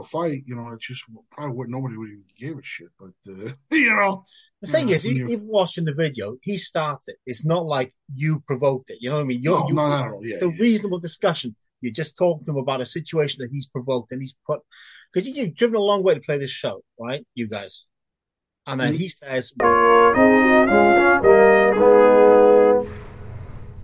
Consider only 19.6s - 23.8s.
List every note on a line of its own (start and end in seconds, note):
19.60 20.13 A#3
19.60 20.13 F4
19.60 20.16 A#4
19.60 20.13 C#5
20.13 20.67 C4
20.13 20.66 D#4
20.13 20.41 G#4
20.13 20.66 D#5
20.41 20.67 F#4
20.66 20.96 G#3
20.66 21.20 C#4
20.66 21.20 F4
20.66 21.19 F5
20.97 21.23 C#4
21.20 21.75 G3
21.20 21.76 A#3
21.20 21.73 A#4
21.20 21.72 D#5
21.72 22.81 G#3
21.72 22.81 D#4
21.72 22.78 G#4
21.78 22.84 B3